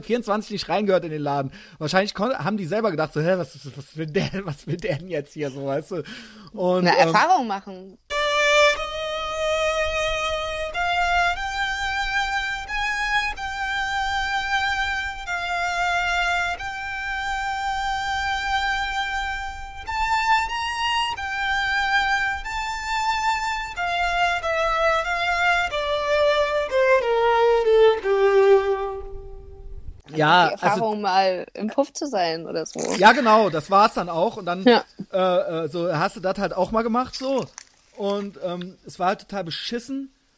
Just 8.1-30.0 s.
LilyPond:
\new Staff \with { instrumentName = "violin" } { \time 4/4 \tempo 4 = 92 d''4 dis''2. | f''4 g''2 gis''4 | g''2. f''4~ | f''4 g''2.~ |
g''2 a''4 ais''4 | g''2 a''2 | f''4 e''4 f''4 d''4~ | d''8 c''8 ais'4 a'8 g'4. | }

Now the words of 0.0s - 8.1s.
24 nicht reingehört in den Laden. Wahrscheinlich haben die selber gedacht so, hä, was, was will der, was will der denn jetzt hier so, weißt du? Und, Eine ähm, Erfahrung machen.